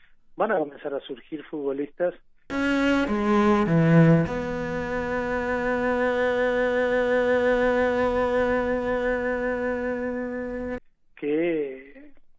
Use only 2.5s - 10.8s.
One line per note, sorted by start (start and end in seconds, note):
2.50 3.07 C#4
3.07 3.66 G#3
3.66 4.26 E3
4.26 10.78 B3